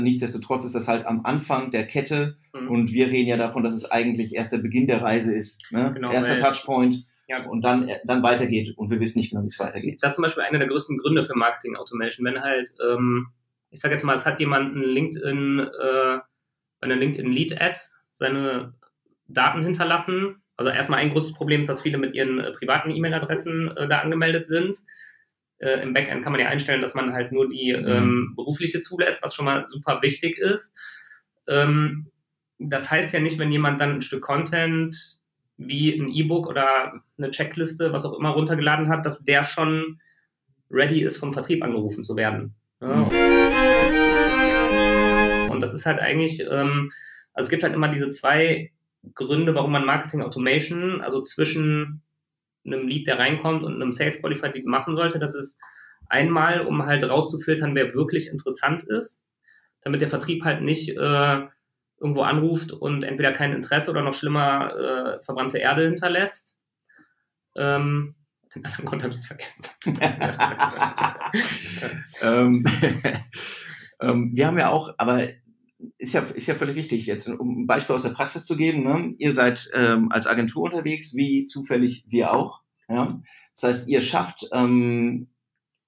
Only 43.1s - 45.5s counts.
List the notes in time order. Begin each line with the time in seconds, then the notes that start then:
43.10 C#4 F4 A#4 F5
43.30 G5
43.48 C4 D#4 C5 G#5
43.72 A#3
43.82 C#4
43.88 D#4 A#4 G5
44.14 D4
44.28 C4 C5
44.51 A#3
44.69 G#3 G#5